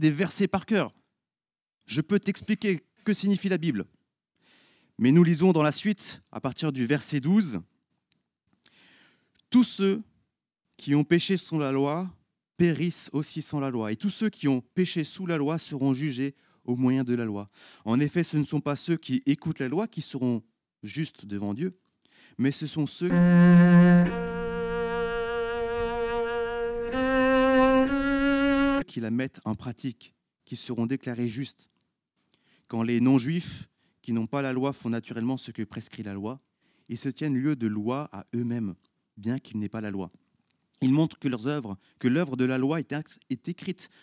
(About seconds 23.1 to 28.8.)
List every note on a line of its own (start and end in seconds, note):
23.10 24.05 F3
24.07 26.92 A#3
26.92 27.87 C4
27.87 28.82 C#4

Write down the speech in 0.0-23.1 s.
des versets par cœur. Je peux t'expliquer que signifie la Bible. Mais nous lisons dans la suite, à partir du verset 12, Tous ceux qui ont péché sans la loi périssent aussi sans la loi. Et tous ceux qui ont péché sous la loi seront jugés au moyen de la loi. En effet, ce ne sont pas ceux qui écoutent la loi qui seront justes devant Dieu, mais ce sont ceux